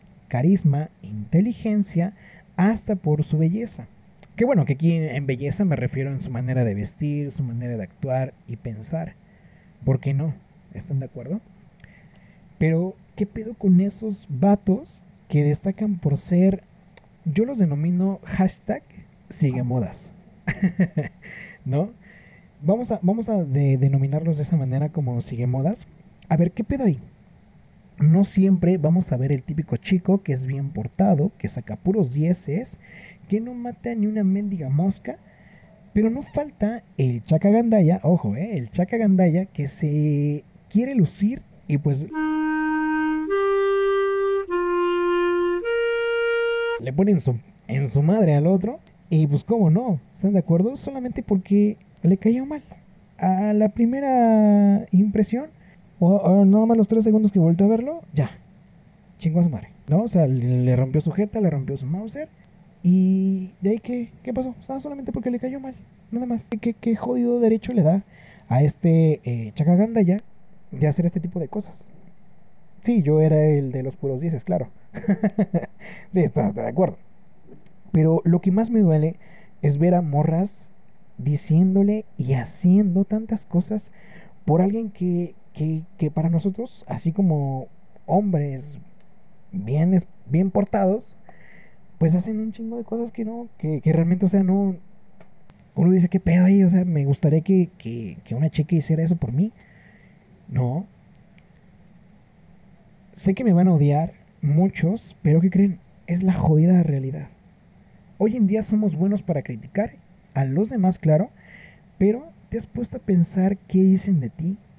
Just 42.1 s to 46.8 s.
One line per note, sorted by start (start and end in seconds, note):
42.10 43.27 D#4
43.27 44.44 G4
44.47 45.61 F4
45.61 46.78 A#4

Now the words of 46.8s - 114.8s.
le pone en su, en su madre al otro. Y pues cómo no, ¿están de acuerdo? Solamente porque le cayó mal. A la primera impresión, o, o nada más los tres segundos que volteó a verlo, ya, chingó a su madre. ¿No? O sea, le, rompió su jeta, le rompió su Mauser. Y de ahí, ¿qué, qué pasó? O sea, solamente porque le cayó mal. Nada más. ¿Qué, qué jodido derecho le da a este eh, chacagandaya de hacer este tipo de cosas? Sí, yo era el de los puros dieces, claro. sí, está, de acuerdo. Pero lo que más me duele es ver a morras diciéndole y haciendo tantas cosas por alguien que, que, que para nosotros, así como hombres bien, bien portados, pues hacen un chingo de cosas que no, que, que realmente, o sea, no. Uno dice, ¿qué pedo ahí? O sea, me gustaría que, que, que una chica hiciera eso por mí. No. Sé que me van a odiar muchos, pero ¿qué creen? Es la jodida realidad. Hoy en día somos buenos para criticar a los demás, claro, pero ¿te has puesto a pensar qué dicen de ti?